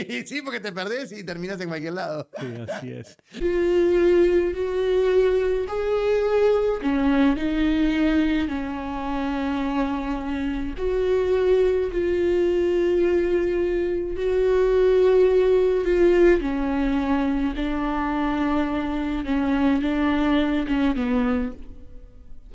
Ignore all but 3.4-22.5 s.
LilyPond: \new Staff \with { instrumentName = "viola" } { \time 4/4 \tempo 4 = 106 f'2 fis'2 | gis'2 cis'4 dis'4~ | dis'4 cis'2.~ | cis'4 fis'2 f'4~ |
f'2. fis'4~ | fis'2 f'4 cis'4~ | cis'4 d'2. | cis'4 d'4. cis'8 b4 | }